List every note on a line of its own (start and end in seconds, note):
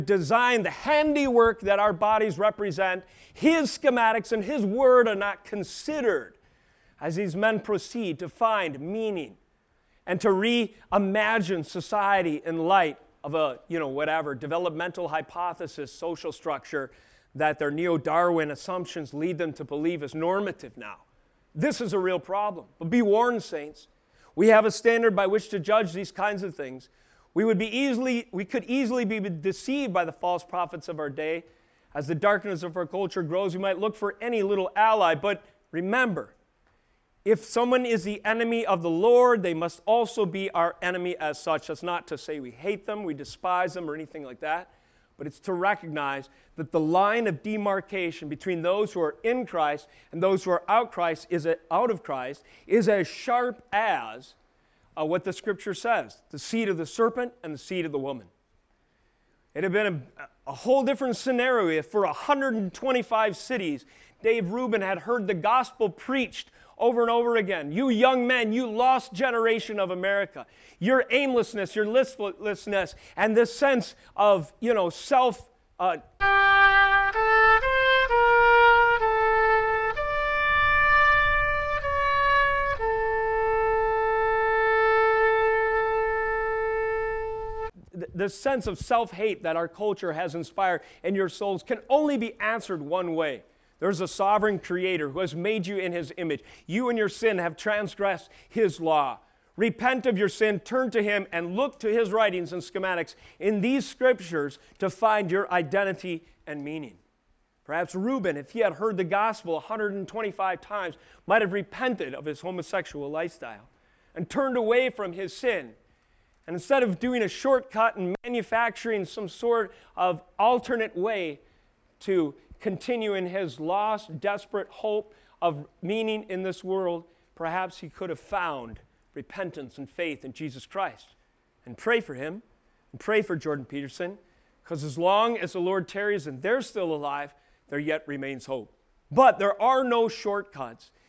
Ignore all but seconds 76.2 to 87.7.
76.20 77.12 G4
77.14 77.61 A4
77.61 78.08 C5
78.09 79.00 A#4
79.00 79.93 A4
79.95 81.81 D5
81.81 82.75 C#5
82.79 87.70 A4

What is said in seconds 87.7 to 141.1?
the sense of self hate that our culture has inspired in your souls can only be answered one way. There's a sovereign creator who has made you in his image. You and your sin have transgressed his law. Repent of your sin, turn to him, and look to his writings and schematics in these scriptures to find your identity and meaning. Perhaps Rubin, if he had heard the gospel 125 times, might have repented of his homosexual lifestyle and turned away from his sin. And instead of doing a shortcut and manufacturing some sort of alternate way to continue in his lost, desperate hope of meaning in this world, perhaps he could have found repentance and faith in Jesus Christ. And pray for him and pray for Jordan Peterson, because as long as the Lord tarries and they're still alive, there yet remains hope. But there are no shortcuts